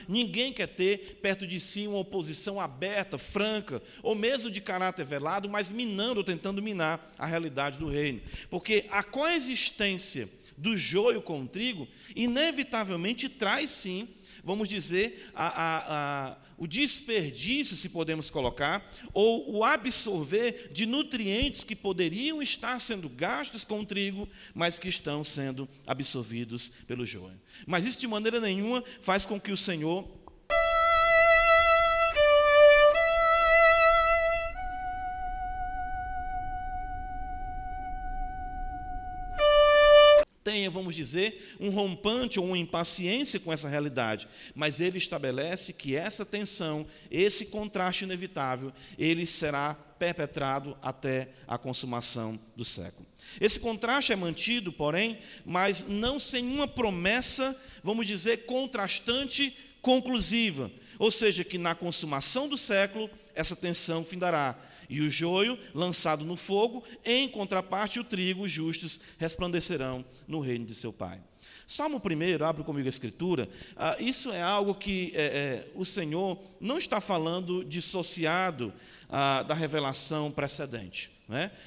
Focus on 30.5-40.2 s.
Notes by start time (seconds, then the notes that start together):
30.50 E5
32.15 D5
32.93 E5
34.54 F#5
39.38 D5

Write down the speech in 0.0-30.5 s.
ninguém quer ter perto de si uma oposição aberta, franca, ou mesmo de caráter velado, mas minando tentando minar a realidade do reino. Porque a coexistência do joio com o trigo, inevitavelmente traz sim vamos dizer, a, a, a, o desperdício, se podemos colocar, ou o absorver de nutrientes que poderiam estar sendo gastos com o trigo, mas que estão sendo absorvidos pelo joio. Mas isso de maneira nenhuma faz com que o Senhor